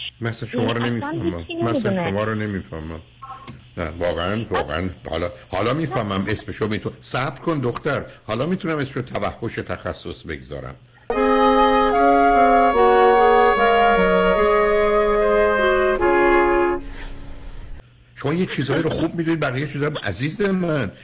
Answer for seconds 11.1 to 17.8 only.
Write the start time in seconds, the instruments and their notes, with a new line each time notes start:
11.10 bassoon C4, clarinet G#4, oboe D#5, flute G#5
11.91 bassoon C#4, oboe C#5, flute F5
12.33 bassoon C4
12.72 bassoon A#3, clarinet F#4, flute F#5
13.16 clarinet G#4
13.55 bassoon G#3, clarinet A#4, flute F5
13.96 bassoon F#3, flute D#5
14.35 bassoon G#3, clarinet G#4
15.20 oboe C5
15.58 clarinet F#4
15.97 bassoon C#3, clarinet F4, oboe G#4, flute C#5